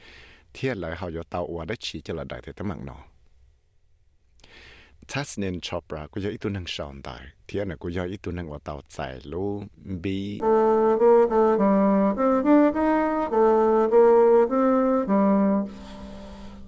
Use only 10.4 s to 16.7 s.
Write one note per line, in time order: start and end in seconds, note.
10.40 10.97 A3
10.97 11.27 A#3
11.28 11.57 A3
11.57 12.15 G3
12.15 12.43 C4
12.43 12.72 D4
12.73 13.30 D#4
13.30 13.88 A3
13.90 14.48 A#3
14.48 15.06 C4
15.06 15.64 G3